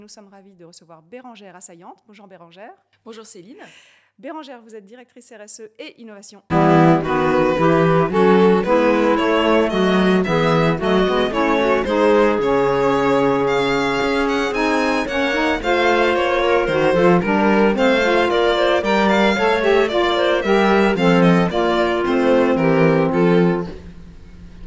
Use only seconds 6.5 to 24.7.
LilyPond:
<<
  \new Staff \with { instrumentName = "violin" } { \time 4/4 \tempo 4 = 112 e'4 b'2 a'4 | b'4 cis''4 dis''4 e''4 | dis''4 cis''4 c''4 cis''4~ | cis''4 f''4. fis''8 gis''4 |
fis''4 f''4 cis''4 c''4 | ais'4 f''4 d''4 g''8 f''8~ | f''8 e''8 d''4 e''4 f''8 dis''8 | d''4 c''4 ais'4 a'4 | }
  \new Staff \with { instrumentName = "clarinet" } { \time 4/4 b4 fis'4 g'4 fis'4 | e'2 fis'4 gis'4 | fis'4 e'8 fis'8 gis'2~ | gis'1 |
cis''4 c''4. ais'4 a'8 | ais'4 c''4 ais'8 c''8 d''4 | cis''4 d''8 c''8 ais'4 a'4 | f'2 g'4 f'4 | }
  \new Staff \with { instrumentName = "saxophone" } { \time 4/4 g4 b4 e'4 cis'4 | b4 a2 b4 | a8 b8 cis'4 dis'4 cis'4~ | cis'2. dis'4 |
cis'8 dis'8 f'2 fis'8 f'8 | d'4 c'8 f'4. ais'4 | a'8 g'8 f'4 g'4 c'4 | ais4 c'2. | }
  \new Staff \with { instrumentName = "cello" } { \time 4/4 e4 dis4 e4 fis4 | gis4 a4 fis4 e4 | fis8 gis8 a4 gis4 cis4~ | cis2 cis'4 c'4 |
ais4 a4 ais4 dis8 f8 | g4 a4 ais4 g4 | a4 ais4 g4 f4 | ais4 a4 e4 f4 | }
>>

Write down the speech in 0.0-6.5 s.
nous sommes ravis de recevoir Bérangère Assaillante. Bonjour Bérangère. Bonjour Céline. Bérangère, vous êtes directrice RSE et innovation